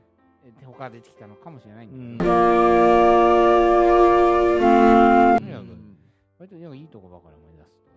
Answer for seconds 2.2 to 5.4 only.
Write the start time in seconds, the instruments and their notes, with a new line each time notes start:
2.20 double bass A#3, clarinet A#3, viola F4, flute D5
4.59 double bass A3, clarinet C4, flute F5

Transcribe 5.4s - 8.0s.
とにかくうん。割となんかいいとこばかり思い出す